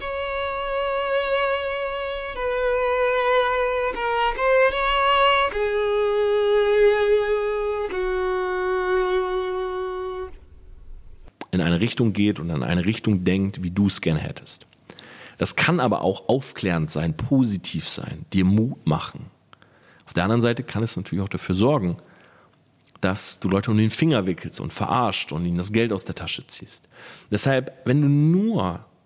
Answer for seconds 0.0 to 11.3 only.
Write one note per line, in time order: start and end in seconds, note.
0.00 2.35 C#5
2.35 3.93 B4
3.95 4.34 A#4
4.37 4.71 C5
4.71 5.50 C#5
5.52 7.89 G#4
7.91 10.28 F#4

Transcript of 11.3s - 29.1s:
in eine Richtung geht und in eine Richtung denkt, wie du es gerne hättest. Das kann aber auch aufklärend sein, positiv sein, dir Mut machen. Auf der anderen Seite kann es natürlich auch dafür sorgen, dass du Leute um den Finger wickelst und verarscht und ihnen das Geld aus der Tasche ziehst. Deshalb, wenn du nur